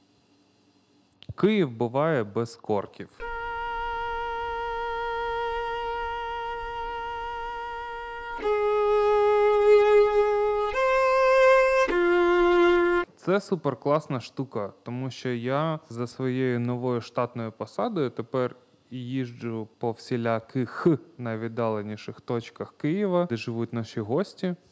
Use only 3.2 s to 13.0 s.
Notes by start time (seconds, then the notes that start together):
3.20 A#4
8.42 G#4
10.73 C5
11.90 F4